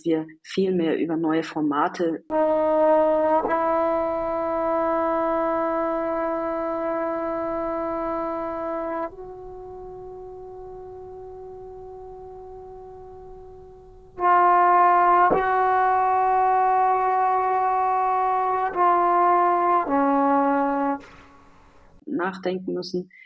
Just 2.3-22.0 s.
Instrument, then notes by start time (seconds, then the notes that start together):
trombone
2.30 D#4
3.46 E4
9.11 F#4
14.18 F4
15.33 F#4
18.73 F4
19.86 C#4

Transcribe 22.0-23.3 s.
nachdenken müssen.